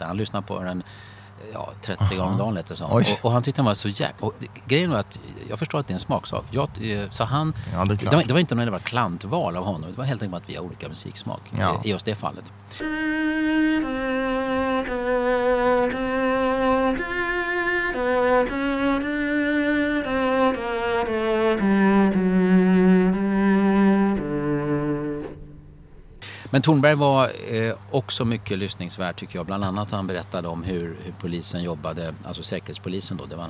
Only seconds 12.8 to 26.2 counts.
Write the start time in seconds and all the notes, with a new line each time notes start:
12.80 D#4
13.82 C4
14.87 B3
15.92 C4
16.97 F4
17.93 B3
18.49 C#4
19.01 D4
20.04 C4
20.54 A#3
21.06 A3
21.59 G3
22.13 F#3
23.13 G3
24.18 D3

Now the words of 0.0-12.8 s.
Han lyssnade på den ja, 30 gånger om dagen lät det som. Och, och han tyckte den var så jäkla... Det- grejen var att jag förstår att det är en smaksak. Jag, eh, så han, Ja, det det, var, det var inte någon jävla klantval av honom. Det var helt enkelt att vi har olika musiksmak Ja. eh, i just det fallet.